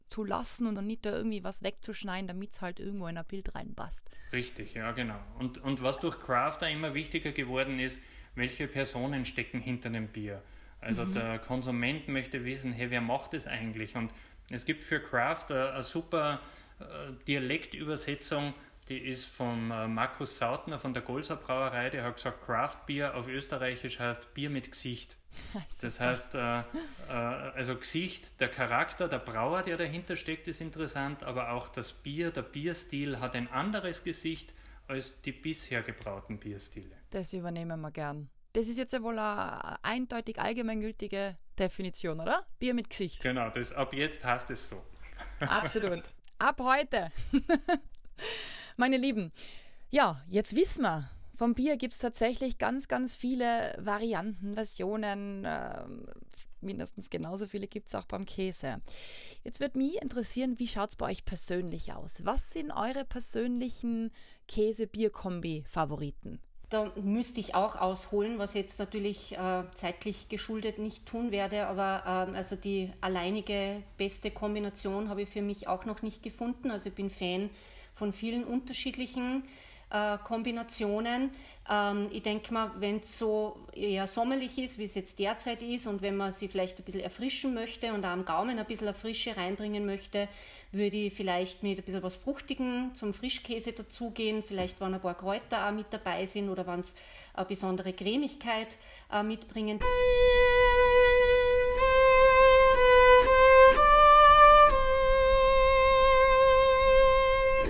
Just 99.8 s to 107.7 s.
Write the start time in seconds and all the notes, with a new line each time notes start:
99.81 B4
101.77 C5
102.74 B4
103.25 C5
103.76 D5
104.70 C5